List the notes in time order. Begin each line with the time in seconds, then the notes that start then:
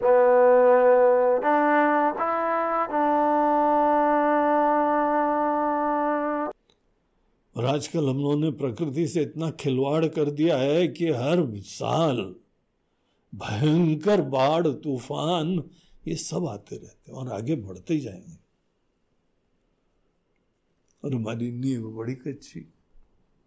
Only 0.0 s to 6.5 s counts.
0.01 B3
1.42 D4
2.18 E4
2.89 D4